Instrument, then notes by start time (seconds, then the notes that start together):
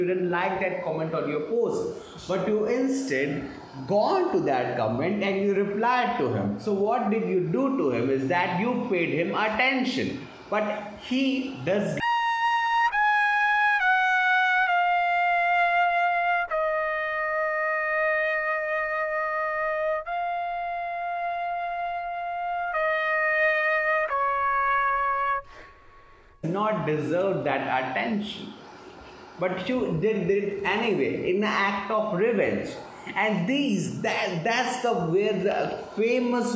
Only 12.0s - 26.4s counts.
trumpet
12.00 A#5
12.91 G#5
13.80 F#5
14.67 F5
16.50 D#5
20.05 F5
22.73 D#5
24.09 C#5